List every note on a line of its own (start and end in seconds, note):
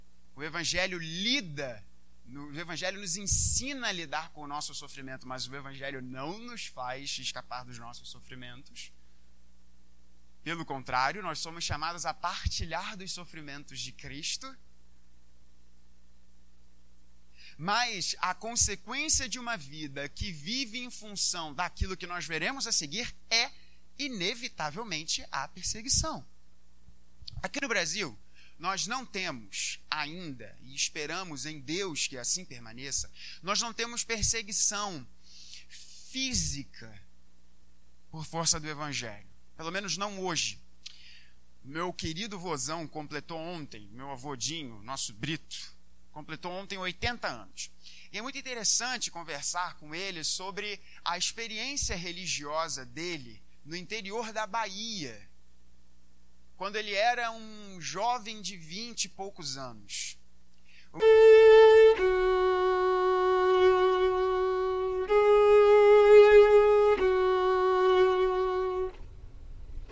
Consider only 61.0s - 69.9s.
61.00 61.95 A4
61.98 65.07 F#4
65.07 66.98 G#4
66.99 68.89 F#4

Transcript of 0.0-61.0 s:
O Evangelho lida, o Evangelho nos ensina a lidar com o nosso sofrimento, mas o Evangelho não nos faz escapar dos nossos sofrimentos. Pelo contrário, nós somos chamados a partilhar dos sofrimentos de Cristo. Mas a consequência de uma vida que vive em função daquilo que nós veremos a seguir é, inevitavelmente, a perseguição. Aqui no Brasil, nós não temos ainda, e esperamos em Deus que assim permaneça, nós não temos perseguição física por força do Evangelho. Pelo menos não hoje. Meu querido vozão completou ontem, meu avodinho, nosso Brito, completou ontem 80 anos. E é muito interessante conversar com ele sobre a experiência religiosa dele no interior da Bahia, quando ele era um jovem de vinte e poucos anos. O